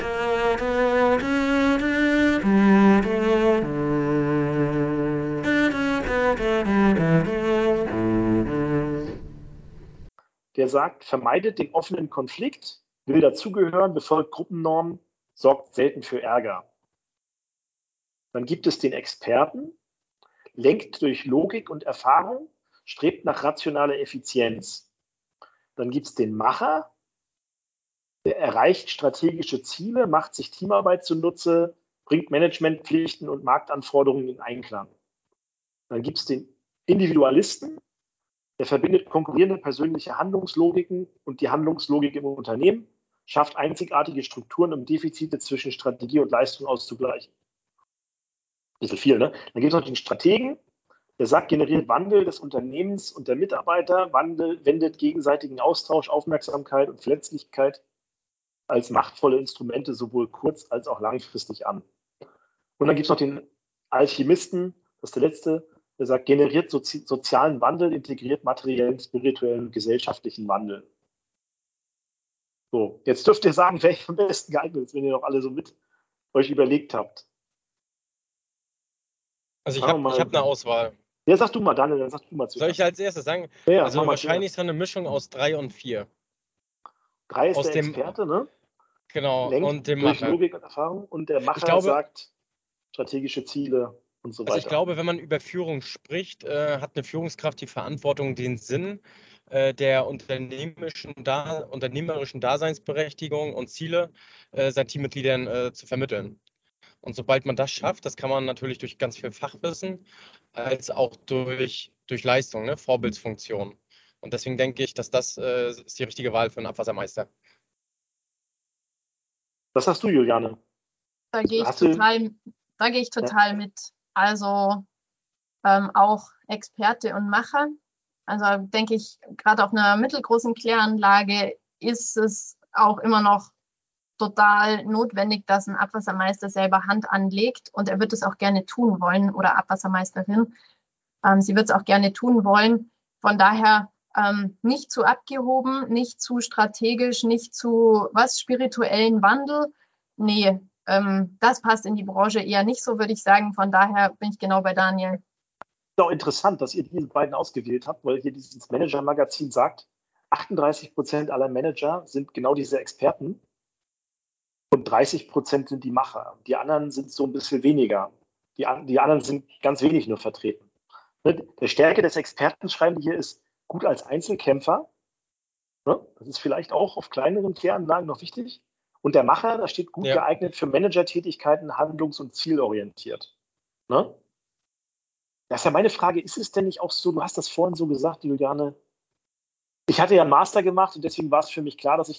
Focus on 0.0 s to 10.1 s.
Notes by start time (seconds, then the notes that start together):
0.00 A#3
0.58 B3
1.21 C#4
1.80 D4
2.42 G3
3.03 A3
3.62 D3
5.44 D4
5.71 C#4
6.07 B3
6.37 A3
6.65 G3
6.98 E3
7.25 A3
7.91 A2
8.45 D3